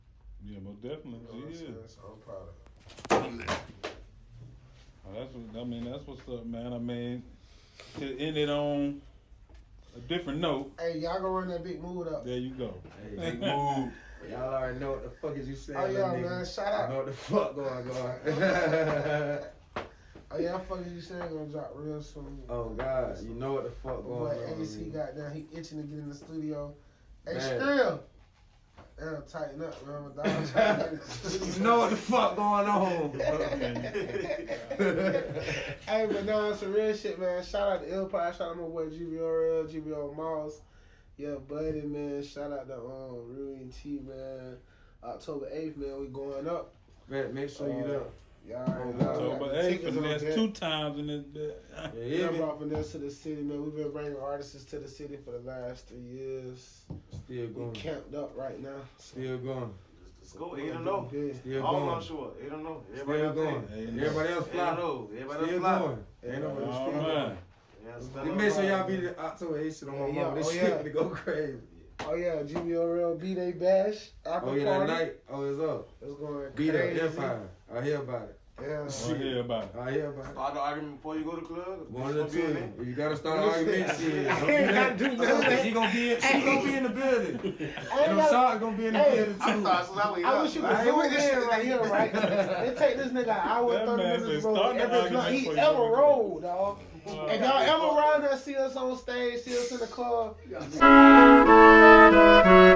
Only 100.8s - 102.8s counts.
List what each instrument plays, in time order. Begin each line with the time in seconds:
100.80 bassoon C#4, clarinet C#4, oboe E4, flute G#4
101.13 bassoon B3
101.42 bassoon A3, clarinet E4, oboe A4, flute C#5
101.79 flute D#5
102.10 bassoon G#3, oboe B4, flute E5
102.43 bassoon F#3, clarinet F#4, oboe C#5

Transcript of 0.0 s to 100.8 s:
Yeah, most You definitely. know I'm She is. So I'm proud of her. Oh, that's what I mean. That's what's up, man. I mean, to end it on a different note. Hey, y'all gonna run that big mood up. There you go. Hey, Big move. y'all already know what the fuck is you saying. Oh yeah, little man! nigga. Shout I out. know what the fuck going on. Oh yeah, oh, I fucking you saying gonna drop real soon. oh God, you know what the fuck Boy, going on. AC got down. He itching to get in the studio. Hey, Man. Skrill. Damn, tighten up, man. My dog trying to get in the studio. You know what the fuck going on. hey, but no, it's some real shit, man. Shout out to Empire. Shout out to my boy GBO Real, GBO Moss. Yeah, buddy, man. Shout out to um, Ruin T, man. October 8th, man. We going up. Man, make sure you there. Y'all already Oh, know. So, but hey, tickets on that's two times in this bit. Yeah, Yeah, yeah, I man. brought Vanessa to the city, man. We've been bringing artists to the city for the last three years. Still going. We camped up right now. Still going. Let's go. Eight and no. Yeah. Still All going. on shore. Eight and oh. no. Everybody Still else going. going. Everybody else Eight and fly. Everybody Still else fly. going. Ain't nobody All still right. going. Yeah, Just make sure y'all be the October 8th shit on my Yeah, mama. This oh, shit yeah. to go crazy. Oh yeah, GBO Real B-Day Bash. After Oh yeah, that night. Oh, it's up. It's going Be there, crazy. Empire. I hear about it. Yeah. I hear about it. I hear about it. Start the argument before you go to the club. One Bitch of the gonna be in two. You gotta start an argument. Shit. I ain't gotta do nothing. She gonna be in. She gonna be in the building. I ain't And I'm gotta- gonna be in the Hey, building I too. thought so that I wish you could I zoom in right here, right? They take this nigga an hour and thirty minutes to roll starting every the blunt he ever rolled, dog. If y'all ever ride there, see us on stage, see us in the club, and